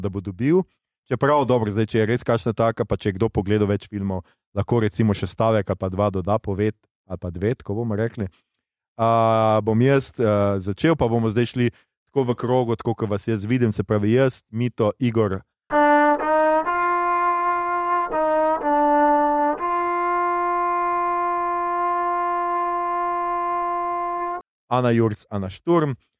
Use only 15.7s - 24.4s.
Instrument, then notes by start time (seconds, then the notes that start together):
trombone
15.70 D4
16.20 D#4
16.65 F4
18.11 D#4
18.60 D4
19.58 F4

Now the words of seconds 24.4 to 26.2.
Ana Jurc, Ana Šturm.